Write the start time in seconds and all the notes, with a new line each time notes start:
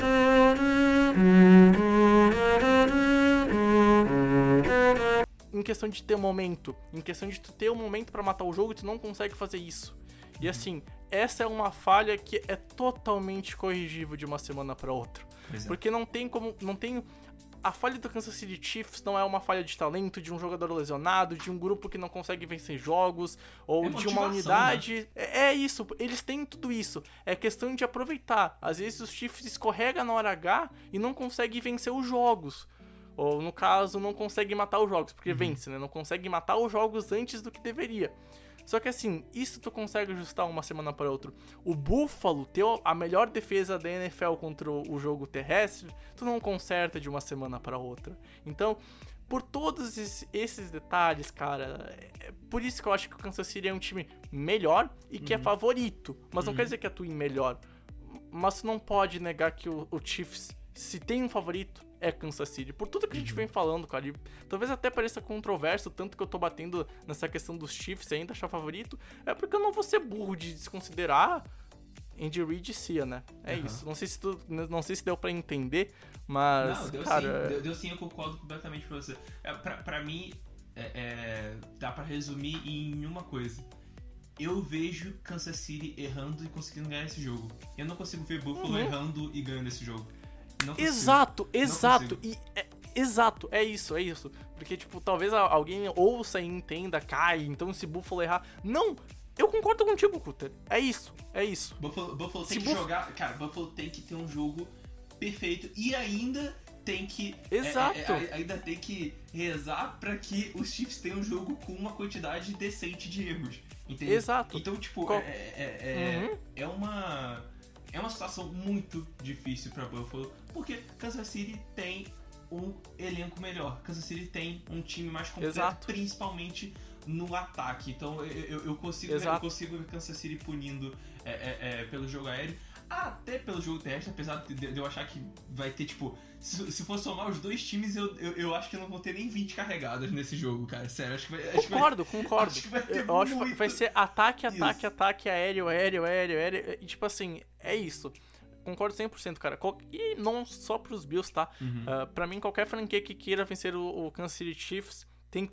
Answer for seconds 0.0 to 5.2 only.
0.00 C4
0.56 C#4
1.15 F#3
1.75 G#3
2.32 A#3
2.61 C4
2.88 C#4
3.51 G#3
4.05 C#3
4.67 B3
4.96 A#3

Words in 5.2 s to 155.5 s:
em questão de ter momento, em questão de tu ter um momento pra matar o jogo e tu não consegue fazer isso. E assim, essa é uma falha que é totalmente corrigível de uma semana pra outra. É. Porque não tem como. Não tem. A falha do Kansas City Chiefs não é uma falha de talento, de um jogador lesionado, de um grupo que não consegue vencer jogos, ou É de uma motivação, unidade. É, é isso, eles têm tudo isso. É questão de aproveitar. Às vezes os Chiefs escorregam na hora H e não conseguem vencer os jogos. Ou no caso, não consegue matar os jogos, porque vence, né? Não consegue matar os jogos antes do que deveria. Só que assim, isso tu consegue ajustar uma semana para outra. O Buffalo ter a melhor defesa da NFL contra o jogo terrestre, tu não conserta de uma semana para outra. Então, por todos esses detalhes, cara, é por isso que eu acho que o Kansas City é um time melhor e que é uhum. é favorito. Mas não uhum. quer dizer que atue melhor. Mas tu não pode negar que o, o Chiefs, se tem um favorito, é Kansas City. Por tudo que a gente uhum. vem falando, cara. E talvez até pareça controverso, tanto que eu tô batendo nessa questão dos Chiefs ainda achar favorito. É porque eu não vou ser burro de desconsiderar Andy Reid e Cia, né? É uhum. isso. Não sei se tu, não sei se deu para entender, mas não, deu cara, sim, deu, deu, sim, eu concordo completamente com você. É, pra, pra mim, é, é, dá para resumir em uma coisa. Eu vejo Kansas City errando e conseguindo ganhar esse jogo. Eu não consigo ver Buffalo uhum. errando e ganhando esse jogo. Exato, exato. E é, exato, é isso, é isso. Porque, tipo, talvez alguém ouça e entenda, cai, então se Buffalo errar. Não! Eu concordo contigo, Cutter. É isso, é isso. Buffalo, Buffalo tem se que Buff... jogar. Cara, Buffalo tem que ter um jogo perfeito e ainda tem que. Exato. É, é, ainda tem que rezar para que os Chiefs tenham um jogo com uma quantidade decente de erros. Entendeu? Exato. Então, tipo, Qual... é, é, é, uhum. é uma é uma situação muito difícil para Buffalo, porque Kansas City tem um elenco melhor. Kansas City tem um time mais completo, Exato. principalmente no ataque. Então eu, eu consigo, eu consigo ver Kansas City punindo é, é, é, pelo jogo aéreo até pelo jogo terrestre, apesar de, eu achar que vai ter, tipo, se, se for somar os dois times, eu, eu, eu, acho que não vão ter nem 20 carregadas nesse jogo, cara. Sério, acho que vai. Acho concordo, que vai, concordo. Acho que vai ter eu acho que vai ser ataque, ataque, isso. ataque, aéreo, aéreo, aéreo, aéreo. E, tipo assim, é isso. Concordo 100%, cara. E não só pros Bills, tá? Uhum. Uh, pra mim, qualquer franquia que queira vencer o, o Kansas City Chiefs tem que